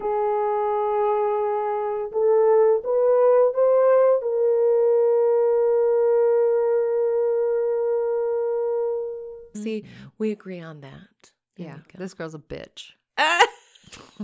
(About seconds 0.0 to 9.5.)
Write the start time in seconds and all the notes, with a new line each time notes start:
0.00 G#4
2.12 A4
2.84 B4
3.54 C5
4.22 A#4